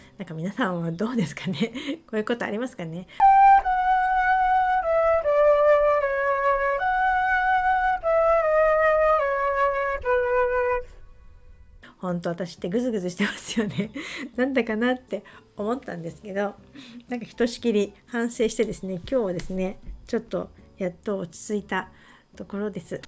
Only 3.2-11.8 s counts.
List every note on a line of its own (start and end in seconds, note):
3.20 3.60 G5
3.63 4.82 F#5
4.82 5.22 E5
5.23 6.00 D5
6.00 6.78 C#5
6.78 7.98 F#5
8.02 8.42 E5
8.42 9.19 D#5
9.19 9.99 C#5
10.03 10.83 B4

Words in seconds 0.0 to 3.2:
なんか皆さんはどうですかね？こういうことありますかね？